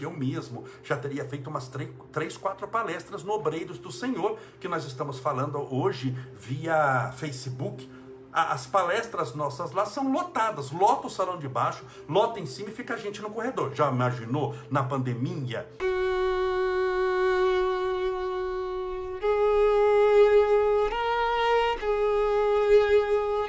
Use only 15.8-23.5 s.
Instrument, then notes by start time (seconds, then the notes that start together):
violin
15.80 F#4
19.20 G#4
20.91 A#4
21.80 G#4